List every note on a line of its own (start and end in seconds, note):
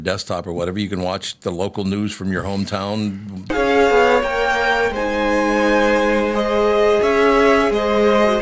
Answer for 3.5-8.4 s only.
3.50 3.90 C#4
3.50 4.20 G#4
3.50 4.92 C#5
3.50 4.22 F5
3.90 4.22 B3
4.22 4.90 A#3
4.22 4.93 A#4
4.22 4.92 G5
4.90 6.99 G#3
4.90 7.01 C5
4.90 6.34 G#5
4.96 6.33 D#4
6.33 8.22 G#4
6.33 7.02 D#5
7.01 7.70 C#4
7.01 7.71 C#5
7.01 7.72 E5
7.70 8.40 G#3
7.70 8.41 C5
7.70 8.41 D#5
8.22 8.40 F#4